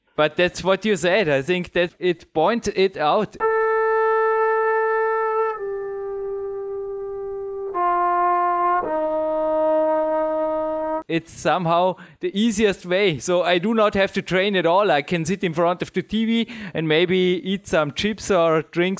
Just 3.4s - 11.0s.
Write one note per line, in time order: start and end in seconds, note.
3.40 5.56 A4
5.56 7.73 G4
7.73 8.82 F4
8.84 11.02 D#4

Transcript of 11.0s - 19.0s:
It's somehow the easiest way. So I do not have to train at all. I can sit in front of the TV and maybe eat some chips or drink